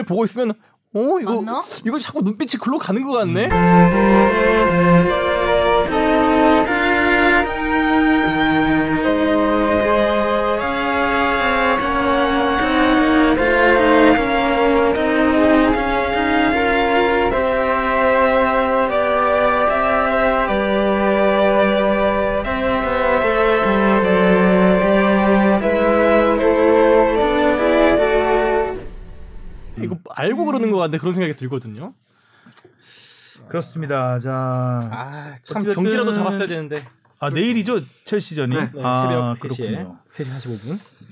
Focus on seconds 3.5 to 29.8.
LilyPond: <<
  \new Staff \with { instrumentName = "violin" } { \time 4/4 \tempo 4 = 76 c''2 d''4 dis''4 | f''4 g''2 dis''4~ | dis''4 f''4. fis''4.~ | fis''8 f''2 dis''4 f''8~ |
f''4. e''2 d''8~ | d''8 e''4 d''2~ d''8 | e''2 d''2 | e''4 c''4 d''2 | }
  \new Staff \with { instrumentName = "flute" } { \time 4/4 a'8 ais'8 c''4. ais'8 a'4 | ais'2. c''4~ | c''4 cis''2.~ | cis''8 c''4 ais'4. gis'4~ |
gis'8 ais'4 c''2 d''8~ | d''4 c''8 b'2~ b'8 | c''1 | b'4 a'4. gis'8 a'4 | }
  \new Staff \with { instrumentName = "cello" } { \time 4/4 f'2. dis'4 | f'4 dis'2. | gis'2~ gis'8 cis'4 dis'8~ | dis'8 f'8 dis'8 cis'4 dis'4 cis'8 |
dis'8 f'4 g'2~ g'8~ | g'1~ | g'4 a'2 g'4 | e'2 d'8 e'8 fis'4 | }
  \new Staff \with { instrumentName = "cello" } { \time 4/4 f8 g8 a8 f8 ais4 c'4 | d'4 dis'4 dis4 gis4~ | gis4 cis'4 c'8 ais4 c'8 | ais8 a4 ais4 c'4 cis'8~ |
cis'4. c'2 b8~ | b8 c'4 g2~ g8 | c'8 b8 a8 g8 fis4 g4 | gis4 a4 b4 a4 | }
>>